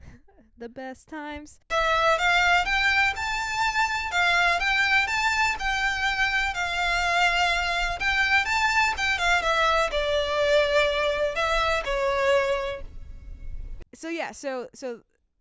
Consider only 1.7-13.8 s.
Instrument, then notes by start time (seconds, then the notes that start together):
violin
1.70 E5
2.18 F5
2.65 G5
3.16 A5
4.11 F5
4.59 G5
5.07 A5
5.59 G5
6.54 F5
7.99 G5
8.45 A5
8.97 G5
9.18 F5
9.42 E5
9.91 D5
11.35 E5
11.85 C#5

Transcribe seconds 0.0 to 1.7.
The best times.